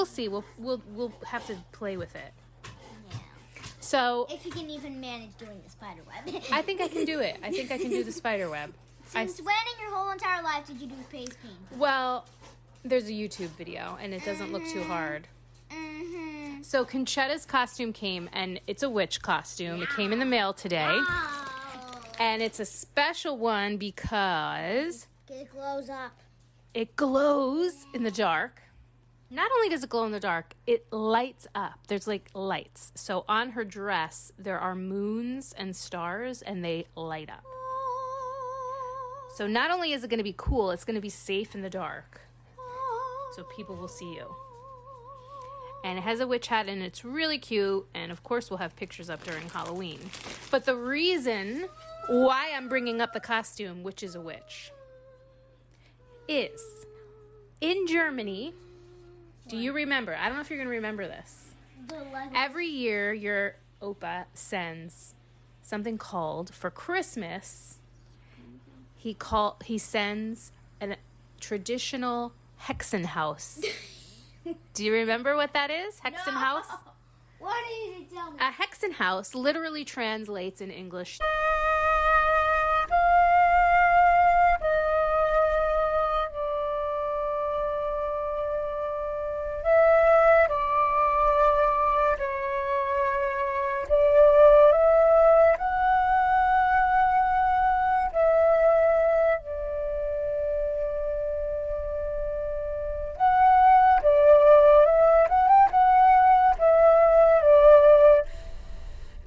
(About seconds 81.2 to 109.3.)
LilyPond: \new Staff \with { instrumentName = "flute" } { \time 4/4 \tempo 4 = 71 dis''2 f''2 | dis''2 d''2~ | d''2 e''4 d''4~ | d''4 cis''2 d''4 |
e''4 fis''2. | e''4. d''2~ d''8~ | d''2 fis''4 d''4 | e''8 fis''16 g''16 fis''4 e''4 d''4 | }